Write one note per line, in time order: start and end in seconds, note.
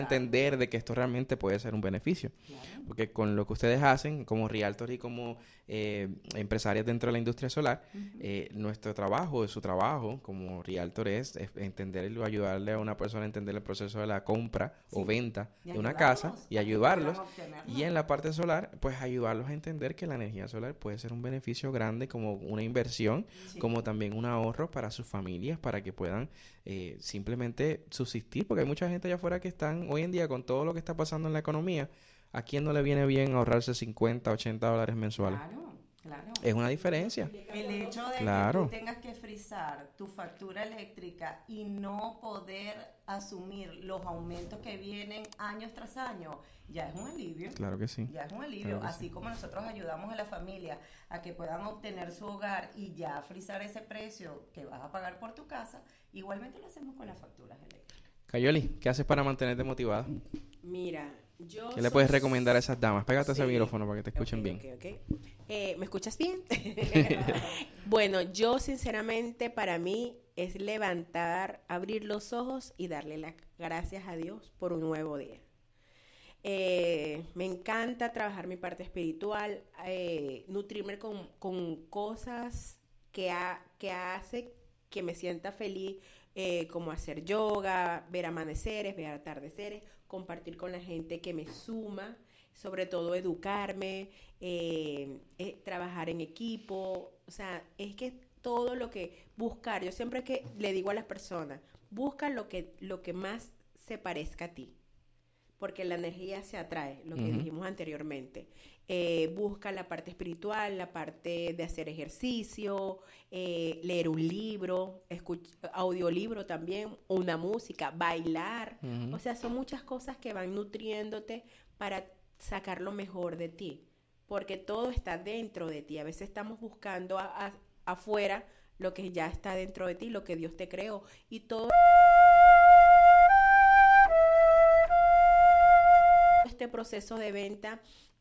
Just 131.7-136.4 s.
131.70 133.28 F5
133.28 134.07 G5
134.08 134.87 E5
134.88 136.44 F5